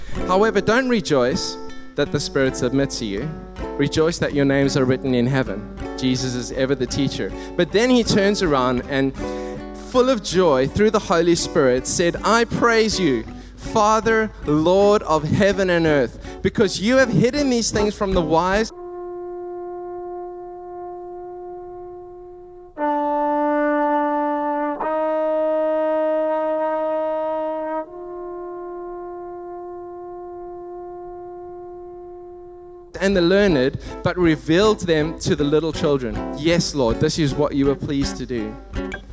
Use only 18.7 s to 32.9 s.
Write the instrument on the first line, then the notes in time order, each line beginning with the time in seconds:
trombone
18.70 F4
22.76 D4
24.82 D#4
27.85 F4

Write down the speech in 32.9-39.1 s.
and the learned, but revealed them to the little children. Yes, Lord, this is what you were pleased to do.